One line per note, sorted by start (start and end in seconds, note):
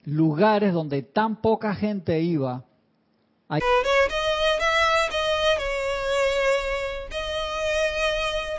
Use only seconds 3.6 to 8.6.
3.60 3.84 B4
3.84 4.09 C#5
4.09 4.59 D#5
4.59 5.09 E5
5.10 5.57 D#5
5.57 7.07 C#5
7.11 8.58 D#5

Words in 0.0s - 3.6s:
lugares donde tan poca gente iba a